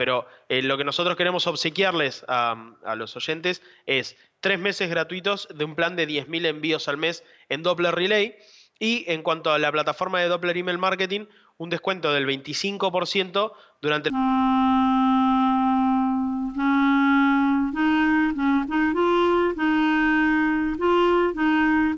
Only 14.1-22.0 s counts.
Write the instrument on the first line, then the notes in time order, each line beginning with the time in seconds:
clarinet
14.10 C4
16.55 C#4
17.72 D#4
18.34 C#4
18.68 D#4
18.93 F4
19.55 D#4
20.78 F4
21.33 D#4